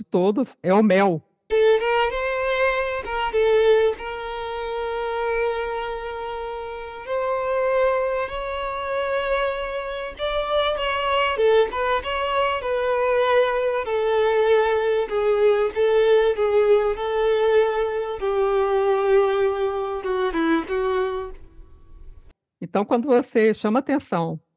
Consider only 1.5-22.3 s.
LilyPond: \new Staff \with { instrumentName = "violin" } { \time 4/4 \tempo 4 = 97 a'8 ais'8 c''4. ais'8 a'4 | ais'1~ | ais'4 c''2 cis''4~ | cis''2 d''4 cis''4 |
a'8 b'8 cis''4 b'2 | a'2 gis'4 a'4 | gis'4 a'2 g'4~ | g'2 fis'8 e'8 fis'4 | }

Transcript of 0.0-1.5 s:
todos é o mel.